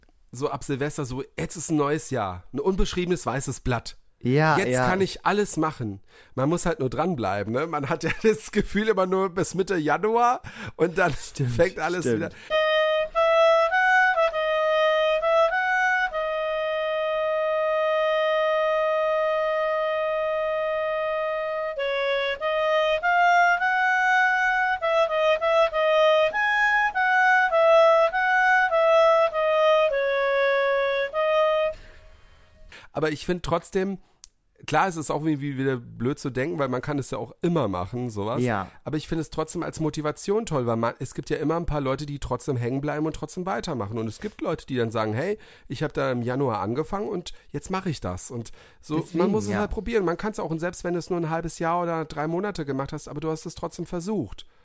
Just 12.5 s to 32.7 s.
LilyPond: \new Staff \with { instrumentName = "clarinet" } { \time 4/4 \tempo 4 = 100 dis''4 e''4 fis''8. e''16 dis''4~ | dis''8 e''8 fis''4 dis''2~ | dis''1~ | dis''2.~ dis''8 cis''8~ |
cis''8 dis''4 f''4 fis''4.~ | fis''8 e''8 dis''8 e''8 dis''4 gis''4 | fis''4 e''4 fis''4 e''4 | dis''4 cis''2 dis''4 | }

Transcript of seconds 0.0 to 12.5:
so ab Silvester, so, jetzt ist ein neues Jahr. Ein unbeschriebenes weißes Blatt. Ja, Jetzt ja. kann ich alles machen. Man muss halt nur dranbleiben, ne? Man hat ja das Gefühl immer nur bis Mitte Januar und dann fängt alles stimmt. wieder.